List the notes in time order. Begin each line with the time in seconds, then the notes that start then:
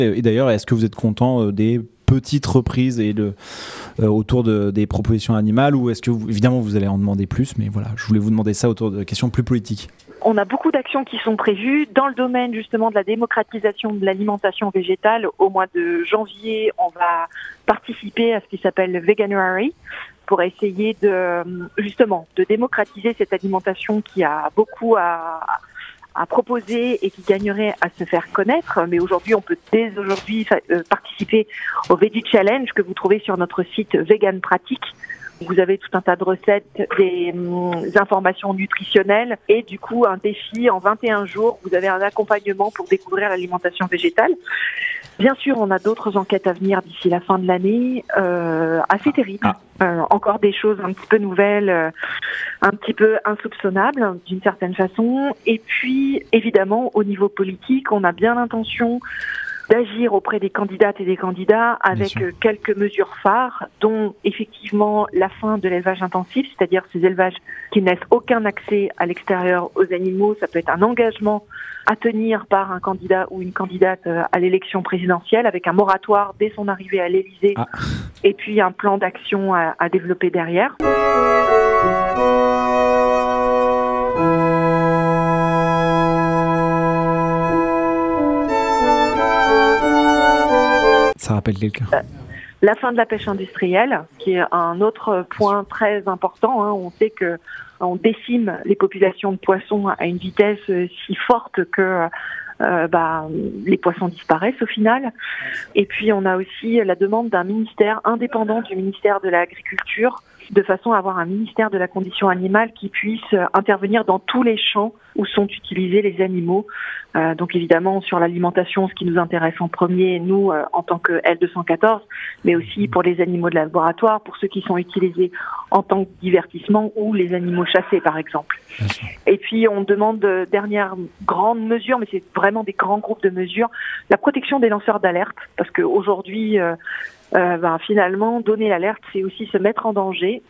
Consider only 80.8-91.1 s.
80.80 C#4 G#4 C#5 E5
81.14 B3
81.46 A3 F#4
81.82 F#3
82.14 B3 B4 D#5
84.14 E3 E4 G#5
87.49 E4
88.16 D4
88.47 C#4 A4 A5
88.79 B3 D4
89.14 C#4 E4 G5
89.45 A3 C#4
89.78 D4 F#5
90.15 C#4
90.47 B3 B4 G5
90.80 A3 C5